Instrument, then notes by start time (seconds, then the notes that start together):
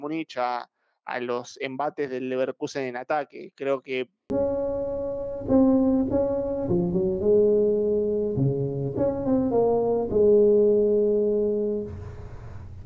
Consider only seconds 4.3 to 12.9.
tuba
4.30 C#4
5.48 C4
6.10 C#4
6.68 F3
6.92 F#3
7.20 G#3
8.36 C#3
8.96 C#4
9.25 C4
9.51 A#3
10.10 G#3